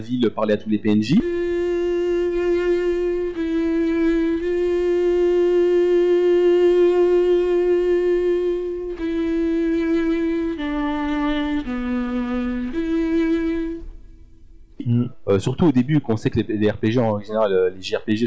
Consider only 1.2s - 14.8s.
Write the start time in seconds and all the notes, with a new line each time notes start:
1.20 F4
3.35 E4
4.41 F4
8.98 E4
10.57 D4
11.65 B3
12.73 E4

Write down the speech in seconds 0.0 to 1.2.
ville, parler à tous les PNJ.